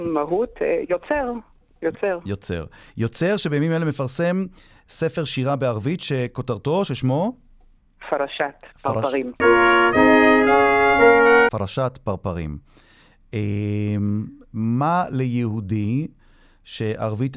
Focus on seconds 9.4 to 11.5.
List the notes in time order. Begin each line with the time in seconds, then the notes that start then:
9.40 A#3 F4 A#4 C#5
9.92 C4 D#4 G#4 D#5
10.44 C#4 F5
10.98 A#3 A#4
11.24 F#5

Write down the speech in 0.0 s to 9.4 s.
מהות, אה, יוצר, יוצר. יוצר. יוצר שבימים אלה מפרסם ספר שירה בערבית שכותרתו, ששמו? פרשת, פרפרים. פרש,